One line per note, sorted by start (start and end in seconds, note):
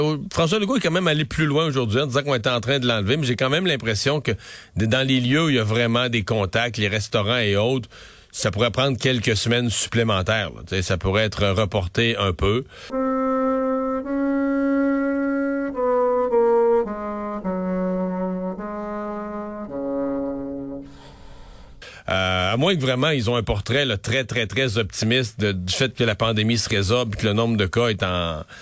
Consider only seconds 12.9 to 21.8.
12.90 14.03 C4
14.03 15.73 C#4
15.73 16.29 B3
16.29 16.84 A#3
16.84 17.41 G#3
17.43 18.56 F#3
18.57 19.67 G#3
19.67 20.80 C#3